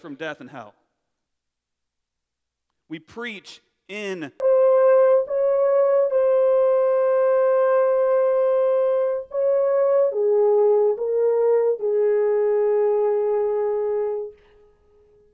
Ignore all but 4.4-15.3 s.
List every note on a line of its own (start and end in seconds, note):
4.40 5.25 C5
5.26 6.10 C#5
6.10 9.27 C5
9.30 10.12 C#5
10.12 10.96 G#4
10.97 11.79 A#4
11.79 14.33 G#4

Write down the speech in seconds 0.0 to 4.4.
from death and hell. We preach in